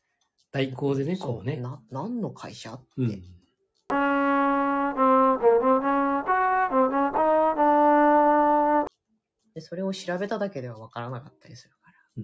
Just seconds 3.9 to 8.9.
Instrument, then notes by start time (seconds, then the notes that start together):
trombone
3.90 C#4
4.95 C4
5.41 A#3
5.60 C4
5.80 C#4
6.27 F#4
6.70 C4
6.90 C#4
7.16 D#4
7.56 D4